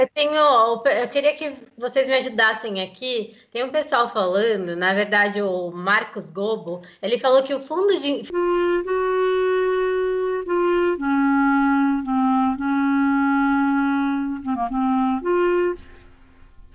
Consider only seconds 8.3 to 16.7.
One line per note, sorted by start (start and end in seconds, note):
8.30 8.83 F4
8.84 10.43 F#4
10.45 10.97 F4
10.97 12.03 C#4
12.03 12.56 C4
12.56 14.41 C#4
14.42 14.55 C4
14.55 14.68 A#3
14.69 15.21 C4
15.21 15.74 F4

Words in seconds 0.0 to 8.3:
Eu tenho, eu queria que vocês me ajudassem aqui. Tem um pessoal falando, na verdade, o Marcos Gobo, ele falou que o fundo de,